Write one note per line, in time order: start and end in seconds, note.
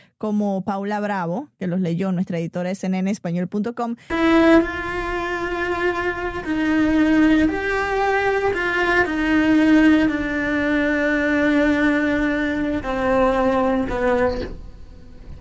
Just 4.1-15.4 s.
4.10 4.61 E4
4.61 6.43 F4
6.44 7.48 D#4
7.48 8.52 G4
8.53 9.05 F4
9.05 10.09 D#4
10.09 12.82 D4
12.82 13.87 C4
13.89 14.41 B3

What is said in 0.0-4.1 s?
como Paula Bravo, que los leyó nuestra editora de cnnespañol.com,